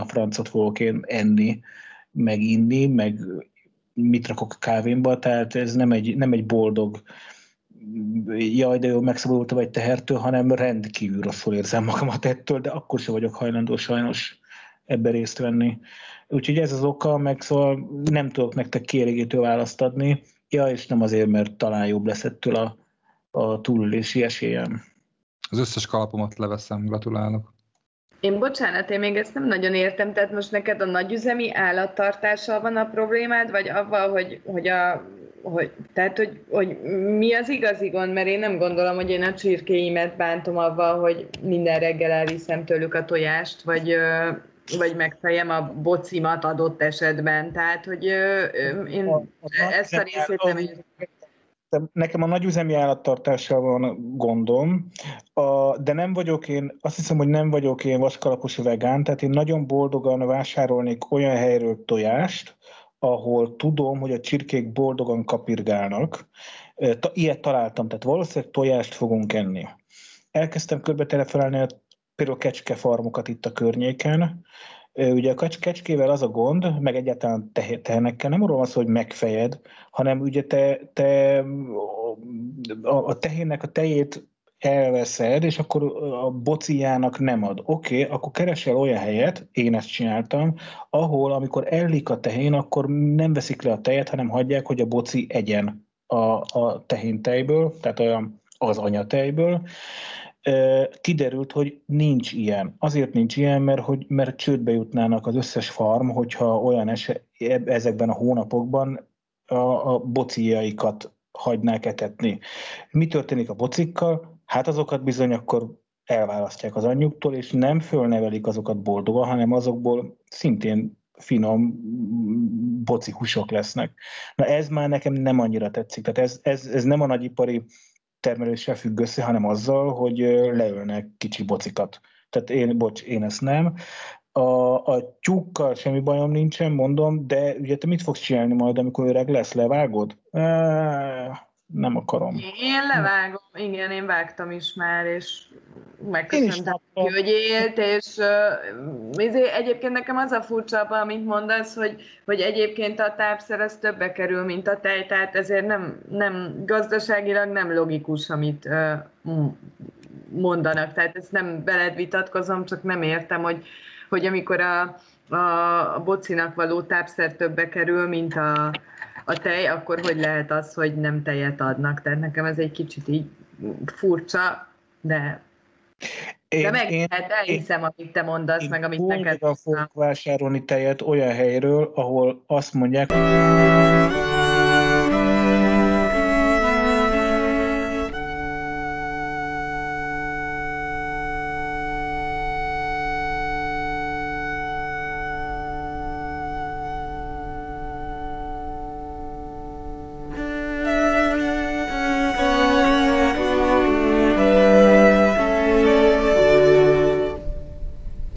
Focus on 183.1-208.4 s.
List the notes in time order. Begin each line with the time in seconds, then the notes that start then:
183.10 E3 C#4 G4 E5
184.09 D3 D4 F#4 F#5
185.09 G3 B4 E5
186.11 A3 C#4 A4
186.61 B3
187.10 C#4
188.07 D3 D4 F#5
200.36 D4
200.84 E5
201.40 F#5
201.90 C#4
202.35 B3 C#4 C#5
202.86 A#3
203.34 B3 D4 F#4
203.85 A3
204.35 G3 B4 E5
205.36 A3 C#4 A4
205.85 D5
206.35 D3 F#4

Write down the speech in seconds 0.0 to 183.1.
a francot fogok én enni, meg inni, meg mit rakok a kávémba, tehát ez nem egy, nem egy boldog jaj, de jó, megszabadultam egy tehertől, hanem rendkívül rosszul érzem magamat ettől, de akkor sem vagyok hajlandó sajnos ebbe részt venni. Úgyhogy ez az oka, meg szóval nem tudok nektek kielégítő választ adni, ja, és nem azért, mert talán jobb lesz ettől a, a túlélési esélyem. Az összes kalapomat leveszem, gratulálok. Én bocsánat, én még ezt nem nagyon értem, tehát most neked a nagyüzemi állattartással van a problémád, vagy avval, hogy, hogy a hogy, tehát, hogy, hogy mi az igazi gond, mert én nem gondolom, hogy én a csirkéimet bántom avval, hogy minden reggel elviszem tőlük a tojást, vagy, vagy megfejem a bocimat adott esetben. Tehát, hogy én a, a ezt a részét nem Nekem a nagyüzemi állattartással van gondom, a, de nem vagyok én, azt hiszem, hogy nem vagyok én vaskalapos vegán, tehát én nagyon boldogan vásárolnék olyan helyről tojást, ahol tudom, hogy a csirkék boldogan kapirgálnak. Ilyet találtam, tehát valószínűleg tojást fogunk enni. Elkezdtem körbe telefonálni például kecskefarmokat itt a környéken. Ugye a kecskével az a gond, meg egyáltalán tehenekkel nem arról van szó, hogy megfejed, hanem ugye te, te a tehénnek a tejét elveszed, és akkor a bociának nem ad. Oké, okay, akkor keresel olyan helyet, én ezt csináltam, ahol amikor ellik a tehén, akkor nem veszik le a tejet, hanem hagyják, hogy a boci egyen a, a tehén tejből, tehát olyan az anyatejből. Kiderült, hogy nincs ilyen. Azért nincs ilyen, mert, hogy, mert csődbe jutnának az összes farm, hogyha olyan eset, ezekben a hónapokban a, a bociaikat hagynák etetni. Mi történik a bocikkal? Hát azokat bizony akkor elválasztják az anyjuktól, és nem fölnevelik azokat boldogan, hanem azokból szintén finom boci húsok lesznek. Na ez már nekem nem annyira tetszik. Tehát ez, ez, ez nem a nagyipari termeléssel függ össze, hanem azzal, hogy leölnek kicsi bocikat. Tehát én, bocs, én ezt nem. A, a tyúkkal semmi bajom nincsen, mondom, de ugye te mit fogsz csinálni majd, amikor öreg lesz, levágod? Nem akarom. Én levágom, igen, én vágtam is már, és megköszönöm, hogy élt, és uh, egyébként nekem az a furcsa, amit mondasz, hogy, hogy egyébként a tápszer az többe kerül, mint a tej, tehát ezért nem, nem gazdaságilag nem logikus, amit uh, mondanak, tehát ezt nem beled vitatkozom, csak nem értem, hogy, hogy amikor a, a, a bocinak való tápszer többe kerül, mint a, a tej, akkor hogy lehet az, hogy nem tejet adnak? Tehát nekem ez egy kicsit így furcsa, de én, de meg, én, hát elhiszem, én, amit te mondasz, én meg amit neked fogok vásárolni tejet olyan helyről, ahol azt mondják,